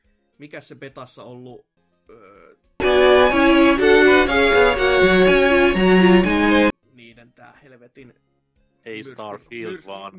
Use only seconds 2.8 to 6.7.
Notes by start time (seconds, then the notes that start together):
2.80 B3 F#4 D5 G#5
3.29 C#4 E4 C#5
3.77 D4 F#4 A4 F#5
4.06 B4
4.26 C#4 G#4 C#5 F5
4.54 B3
4.76 A#3 F#4 F#5
5.02 F#3
5.26 C#4 G#5
5.49 F4
5.74 F#3 F#4 A#5
6.00 F4
6.24 G#3 D#4 G#5
6.48 C5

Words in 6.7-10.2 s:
niiden tää helvetin Ei myrsky, Starfield, myrs, vaan...